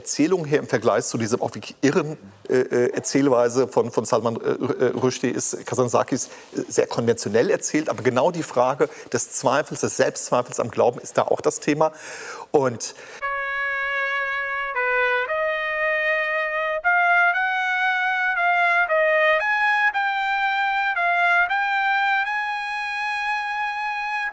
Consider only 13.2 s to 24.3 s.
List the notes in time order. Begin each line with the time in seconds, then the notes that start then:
13.21 C#5
14.74 B4
15.27 D#5
16.83 F5
17.33 F#5
18.35 F5
18.88 D#5
19.39 G#5
19.93 G5
20.95 F5
21.49 G5
22.25 G#5